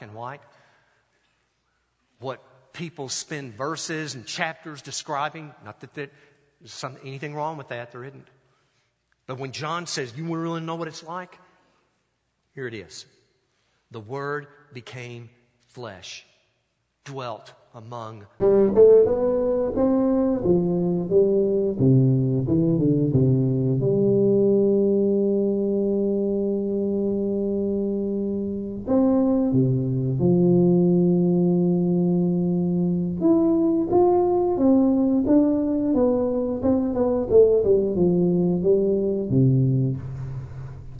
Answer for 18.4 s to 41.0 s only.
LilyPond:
\new Staff \with { instrumentName = "tuba" } { \time 4/4 \tempo 4 = 89 g8 a8 b4 c'4 f4 | g4 c4 e8 d8 c4 | g1~ | g2.~ g8 c'8~ |
c'8 c4 f2~ f8~ | f2 e'4 f'4 | c'4 d'4 b4 c'8 b8 | a8 g8 f4 g4 c4 | }